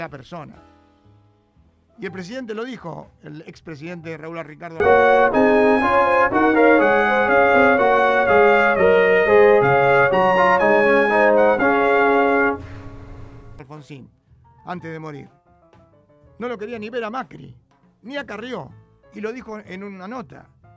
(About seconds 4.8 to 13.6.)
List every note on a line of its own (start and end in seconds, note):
4.80 5.31 A#3
4.80 5.31 F#4
4.80 5.30 C#5
4.80 5.29 F#5
5.30 5.81 C4
5.30 5.81 D#4
5.30 5.79 G#4
5.30 6.31 G#5
5.81 6.30 C#4
5.81 6.30 F4
5.81 6.04 C#5
6.04 6.29 C5
6.31 6.80 D#4
6.31 6.54 F#4
6.31 6.54 A#4
6.31 6.56 F#5
6.54 6.78 A#4
6.54 7.03 C#5
6.54 6.80 F5
6.78 7.28 G#3
6.78 7.77 G#4
6.78 7.29 F#5
7.07 7.25 C5
7.25 7.52 C#4
7.25 9.22 C#5
7.25 7.78 F5
7.54 7.78 C4
7.78 8.27 A#3
7.78 8.27 F#4
7.78 8.26 F#5
8.26 8.76 G#3
8.26 8.77 G#4
8.26 8.75 F5
8.75 9.25 F#3
8.75 9.27 A#4
8.75 9.62 D#5
9.25 9.61 G#3
9.25 10.10 G#4
9.25 9.62 C5
9.61 10.10 C#3
9.61 11.09 C#5
9.61 10.11 F5
10.10 10.60 F#3
10.10 10.35 F#4
10.10 10.59 A#5
10.37 10.60 F4
10.59 11.57 G#3
10.59 10.84 D#4
10.59 11.32 G#5
10.84 11.08 C#4
11.09 11.58 D#4
11.09 11.61 C5
11.36 11.58 F#5
11.57 12.56 C#4
11.57 12.59 C#4
11.57 12.59 G#4
11.57 12.56 F5